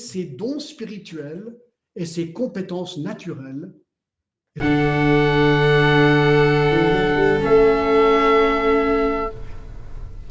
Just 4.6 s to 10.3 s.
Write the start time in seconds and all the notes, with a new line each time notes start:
4.60 D3 D4 A4 F#5
6.70 E3
6.91 F#3
7.16 G3
7.39 A3 C#4 E5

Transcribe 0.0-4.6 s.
ses dons spirituels et ses compétences naturelles et